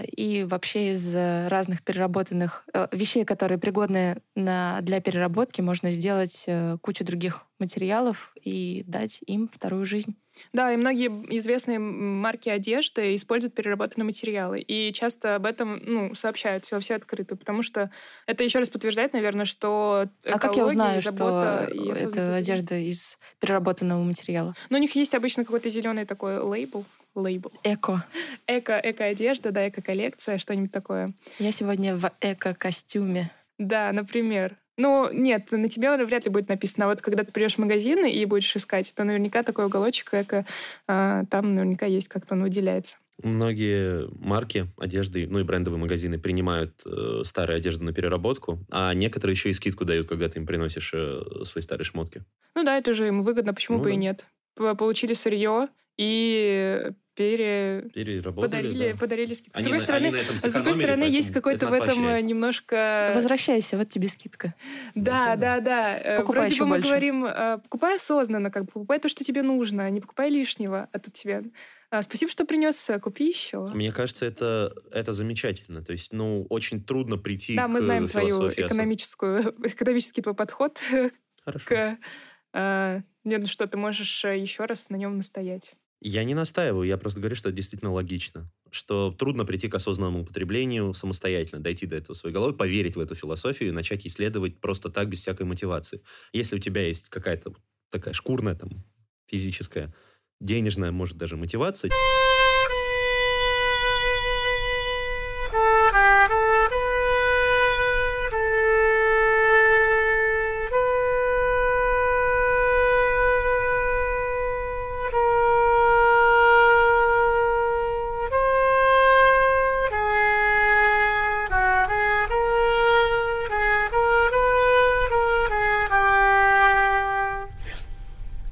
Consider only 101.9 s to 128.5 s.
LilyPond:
\new Staff \with { instrumentName = "oboe" } { \time 4/4 \tempo 4 = 75 c''4 b'2.~ | b'8 a'8 g'8 a'8 b'2 | a'2. b'4~ | b'1~ |
b'8 ais'2.~ ais'8~ | ais'8 c''2 gis'4.~ | gis'8 fis'8 gis'8 ais'4. gis'8 ais'8 | b'4 ais'8 gis'8 g'2 | }